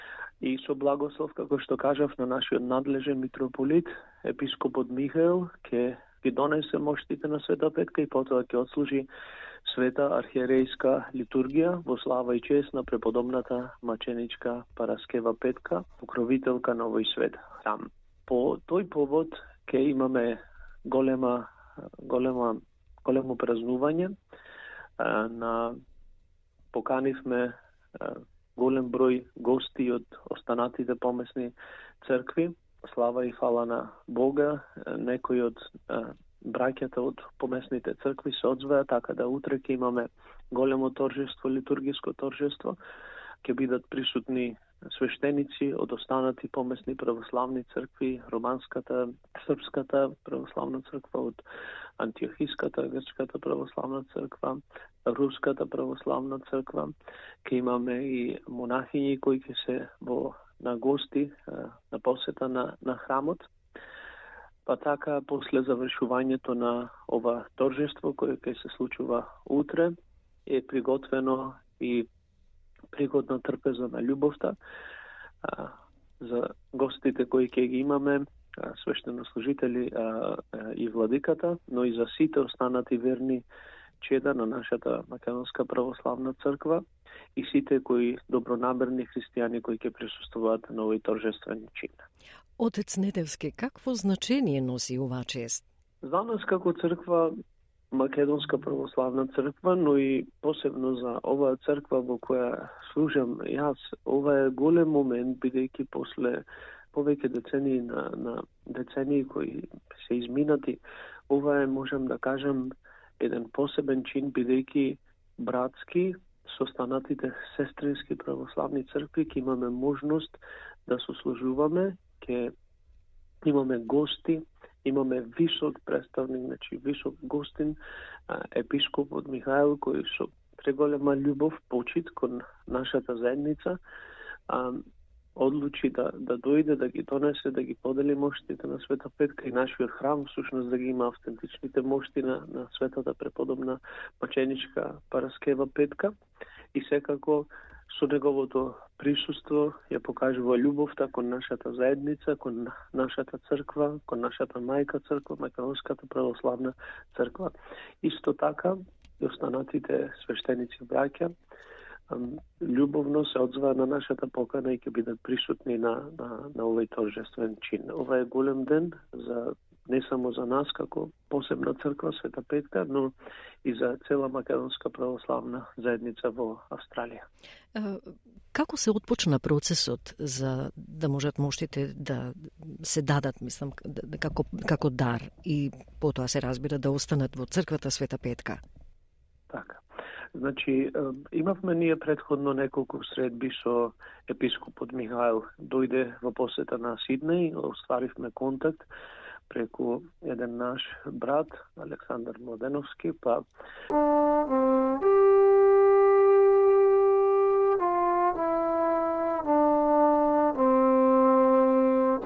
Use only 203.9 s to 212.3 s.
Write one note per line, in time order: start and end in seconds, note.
203.90 204.46 D4
204.46 205.01 C4
205.01 207.78 G4
207.78 208.34 F4
208.34 209.44 E4
209.44 210.54 D4
210.54 212.20 C4